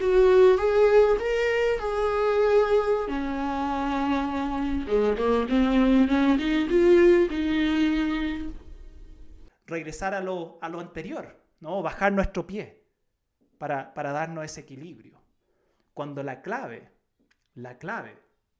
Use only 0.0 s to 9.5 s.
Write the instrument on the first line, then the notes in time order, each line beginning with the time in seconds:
viola
0.00 F#4
0.58 G#4
1.19 A#4
1.78 G#4
3.08 C#4
4.87 G#3
5.17 A#3
5.48 C4
6.08 C#4
6.38 D#4
6.69 F4
7.30 D#4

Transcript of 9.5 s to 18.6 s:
regresar a lo, a lo anterior, ¿no? bajar nuestro pie para, para darnos ese equilibrio. Cuando la clave, la clave